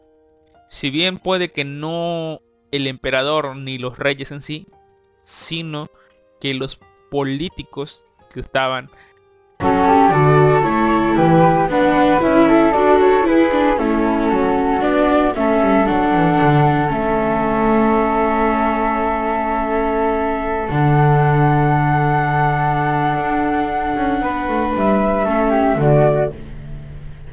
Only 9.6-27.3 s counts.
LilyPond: <<
  \new Staff \with { instrumentName = "flute" } { \time 4/4 \tempo 4 = 115 a'4 d''4 cis''4 b'4 | fis''4 e''4 d''8 cis''8 b'4 | a'2 d''4 e''4 | fis''2 e''2~ |
e''1~ | e''4~ e''16 fis''2~ fis''8.~ | fis''1~ | fis''4 e''2 d''4 | }
  \new Staff \with { instrumentName = "flute" } { \time 4/4 fis'8 g'8 a'2 g'4 | b'4. a'4. gis'4 | e'4 fis'2 a'4~ | a'1~ |
a'1~ | a'1~ | a'1 | b'2 a'8 g'8 fis'4 | }
  \new Staff \with { instrumentName = "viola" } { \time 4/4 cis'4 fis'4 e'2 | d'4 e'4 fis'4 e'8 d'8 | cis'2 d'4 cis'4 | d'2 cis'2~ |
cis'1~ | cis'4~ cis'16 d'2~ d'8.~ | d'1~ | d'2 cis'4 a4 | }
  \new Staff \with { instrumentName = "double bass" } { \time 4/4 fis4 d4 a4 e4 | b4 cis'4 d'4 e'4 | a4 fis4 b4 a8 g8 | fis8 e8 d4 a2~ |
a1~ | a4~ a16 d2~ d8.~ | d2 d'4. cis'8 | b8 a8 g4 a4 d4 | }
>>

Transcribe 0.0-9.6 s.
Si bien puede que no el emperador ni los reyes en sí, sino que los políticos que estaban